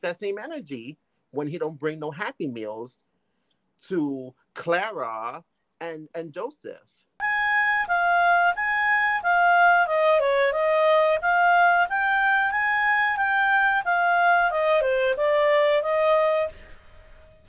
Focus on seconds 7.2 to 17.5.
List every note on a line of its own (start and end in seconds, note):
7.20 7.86 G#5
7.87 8.53 F5
8.55 9.21 G#5
9.23 9.86 F5
9.86 10.19 D#5
10.20 10.52 C#5
10.52 11.18 D#5
11.21 11.87 F5
11.89 12.51 G5
12.51 13.16 G#5
13.16 13.82 G5
13.84 14.50 F5
14.50 14.81 D#5
14.81 15.14 C5
15.16 15.82 D5
15.82 16.48 D#5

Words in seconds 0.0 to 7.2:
that same energy when he don't bring no happy meals to Clara and and Joseph